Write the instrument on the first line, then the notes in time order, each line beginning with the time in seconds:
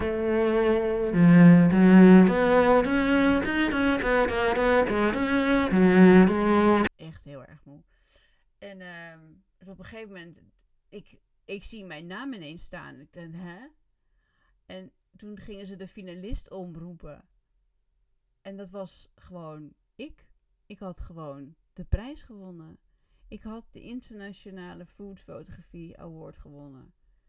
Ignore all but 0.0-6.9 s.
cello
0.00 A3
1.13 F3
1.71 F#3
2.27 B3
2.84 C#4
3.44 D#4
3.71 C#4
4.02 B3
4.28 A#3
4.56 B3
4.88 G#3
5.13 C#4
5.71 F#3
6.27 G#3